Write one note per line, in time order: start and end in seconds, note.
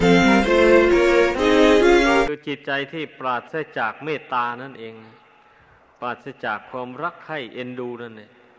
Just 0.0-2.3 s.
0.00 0.22 F3
0.00 0.45 C4
0.00 0.23 A4
0.00 0.45 F5
0.23 0.44 G3
0.23 0.42 A#4
0.42 0.89 A3
0.42 1.36 F4
0.42 0.87 C5
0.42 0.90 C5
0.90 1.35 A#3
0.90 1.36 A#4
0.90 1.35 C#5
1.35 1.80 C4
1.35 1.79 D#4
1.35 2.04 G#4
1.35 1.82 D#5
1.79 2.25 C#4
1.79 2.02 F4
1.79 2.27 F5
2.04 2.27 G4
2.04 2.27 A#4